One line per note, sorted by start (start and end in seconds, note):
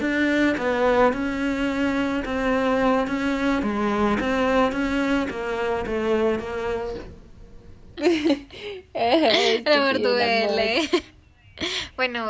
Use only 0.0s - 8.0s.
0.00 0.56 D4
0.57 1.12 B3
1.12 2.23 C#4
2.24 3.07 C4
3.07 3.62 C#4
3.62 4.18 G#3
4.20 4.72 C4
4.72 5.27 C#4
5.30 5.85 A#3
5.86 6.39 A3
6.39 6.94 A#3